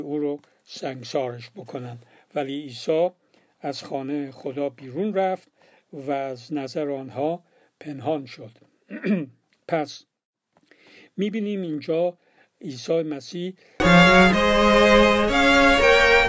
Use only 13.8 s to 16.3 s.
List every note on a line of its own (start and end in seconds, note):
13.80 14.06 F3
13.80 15.77 G#4
13.80 14.29 C#5
13.80 14.32 F5
14.06 14.31 F#3
14.32 15.29 G#3
14.32 15.27 C5
14.32 15.31 D#5
15.27 15.78 C#4
15.27 16.25 C#5
15.27 15.81 F5
15.79 16.28 A#3
15.79 16.28 A#4
15.79 16.28 G5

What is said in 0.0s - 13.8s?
او رو سنگسارش بکنن. ولی عیسی از خانه خدا بیرون رفت و از نظر آنها پنهان شد. پس می‌بینیم اینجا عیسی مسیح